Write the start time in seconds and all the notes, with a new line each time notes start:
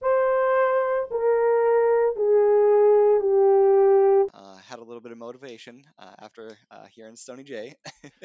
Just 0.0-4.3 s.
0.01 C5
1.11 A#4
2.15 G#4
3.20 G4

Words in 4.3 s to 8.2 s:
Uh, had a little bit of motivation uh, after uh, hearing Stoney J,